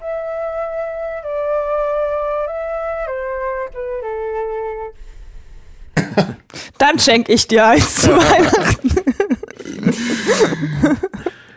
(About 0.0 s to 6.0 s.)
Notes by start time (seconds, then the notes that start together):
0.00 E5
1.23 D5
2.47 E5
3.06 C5
3.73 B4
4.01 A4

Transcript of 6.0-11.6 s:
Dann schenke ich dir eins zu Weihnachten.